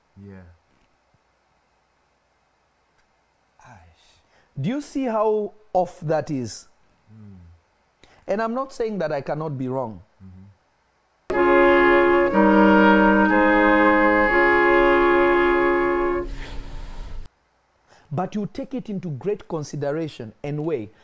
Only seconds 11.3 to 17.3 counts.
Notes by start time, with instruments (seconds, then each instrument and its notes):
11.30 bassoon C#3, clarinet F4, oboe G#4, flute C#5
12.30 bassoon G3, clarinet D#4, oboe A#4
13.28 bassoon G#3, oboe G#4, flute C5
14.27 bassoon C#3, clarinet F4, flute C#5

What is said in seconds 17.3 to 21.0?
but you take it into great consideration and weigh.